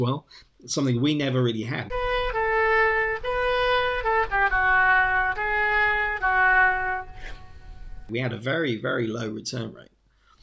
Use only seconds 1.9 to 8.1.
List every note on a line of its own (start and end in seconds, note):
1.90 2.33 B4
2.33 3.19 A4
3.23 4.04 B4
4.04 4.25 A4
4.31 4.49 G4
4.49 5.35 F#4
5.36 6.21 G#4
6.21 7.06 F#4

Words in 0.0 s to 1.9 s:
well. It's something we never really had.